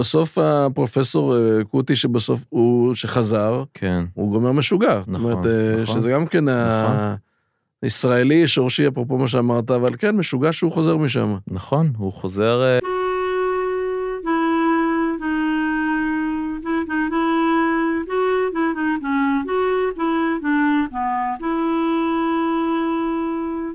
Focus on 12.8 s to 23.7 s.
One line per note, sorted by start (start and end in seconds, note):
12.81 14.23 F#4
14.23 15.18 E4
15.18 16.61 D#4
16.62 16.86 E4
16.86 17.09 D#4
17.09 18.05 E4
18.06 18.52 F#4
18.52 18.74 E4
18.74 18.97 D#4
19.00 19.45 C#4
19.45 19.92 F#4
19.96 20.40 E4
20.40 20.88 D4
20.91 21.38 B3
21.39 23.74 E4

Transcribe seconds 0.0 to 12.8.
בסוף הפרופסור קוטי שבסוף הוא, שחזר, כן. הוא גומר משוגע. נכון, זאת אומרת, נכון. שזה גם כן נכון. הישראלי, שורשי, אפרופו מה שאמרת, אבל כן, משוגע שהוא חוזר משם. נכון, הוא חוזר,